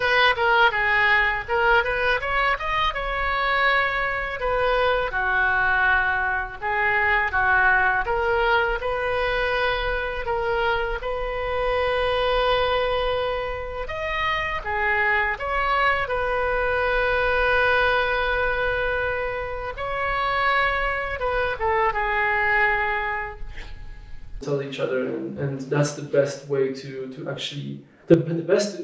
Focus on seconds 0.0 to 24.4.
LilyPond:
\new Staff \with { instrumentName = "oboe" } { \time 4/4 \tempo 4 = 82 b'8 ais'8 gis'4 ais'8 b'8 cis''8 dis''8 | cis''2 b'4 fis'4~ | fis'4 gis'4 fis'4 ais'4 | b'2 ais'4 b'4~ |
b'2. dis''4 | gis'4 cis''4 b'2~ | b'2. cis''4~ | cis''4 b'8 a'8 gis'2 | }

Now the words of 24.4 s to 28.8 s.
tell each other and, and that's the best way to to actually the, the best